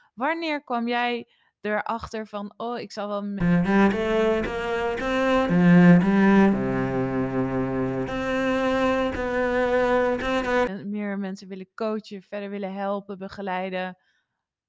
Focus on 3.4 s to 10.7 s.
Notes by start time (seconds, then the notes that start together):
3.40 F3
3.65 G3
3.91 A3
4.45 A#3
5.00 C4
5.49 F3
6.02 G3
6.52 C3
8.07 C4
9.15 B3
10.21 C4
10.44 B3